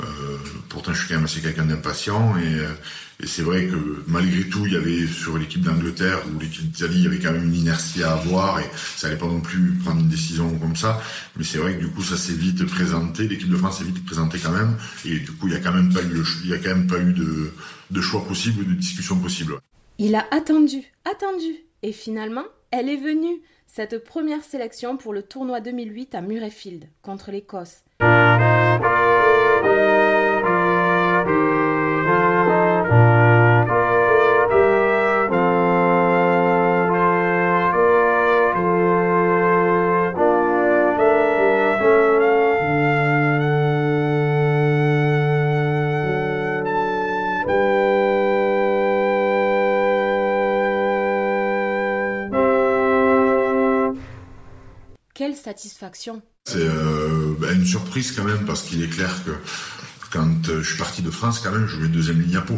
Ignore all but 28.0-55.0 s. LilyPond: <<
  \new Staff \with { instrumentName = "trumpet" } { \time 4/4 \tempo 4 = 74 ais'8 c''8 d''4 dis''4 d''4 | c''2 ais'4 d''4 | e''4 f''2 c''4 | d''4 c''2 d''4 |
e''4. f''4. fis''4~ | fis''2. a''4 | g''1~ | g''2 e''2 | }
  \new Staff \with { instrumentName = "horn" } { \time 4/4 f'4 ais'2.~ | ais'4 a'4 f'4 ais'4~ | ais'4 a'2. | ais'4 a'2 f'4 |
ais'4 a'2.~ | a'1 | b'1~ | b'2 g'2 | }
  \new Staff \with { instrumentName = "trombone" } { \time 4/4 d'8 dis'8 f'4 dis'4 f'4 | g'4 f'8 dis'8 d'4 f'4 | g'4 c'2 f'4~ | f'2. d'4~ |
d'4 cis'4 d'2~ | d'1~ | d'1~ | d'2 c'2 | }
  \new Staff \with { instrumentName = "tuba" } { \time 4/4 ais,4 ais8 a8 g4 f4 | dis4 f4 ais,4 ais8 a8 | g4 f2. | ais4 f2 ais4 |
a8 g8 a4 d2~ | d2~ d16 fis4.~ fis16 | g1~ | g2 c'2 | }
>>